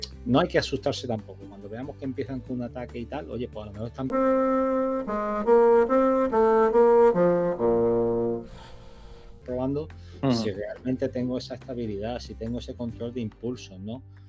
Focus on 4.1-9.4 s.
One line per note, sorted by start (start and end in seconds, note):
4.10 5.04 C4
5.06 5.45 G#3
5.45 5.87 A#3
5.87 6.29 C4
6.31 6.71 A3
6.71 7.13 A#3
7.13 7.55 F3
7.57 8.41 A#2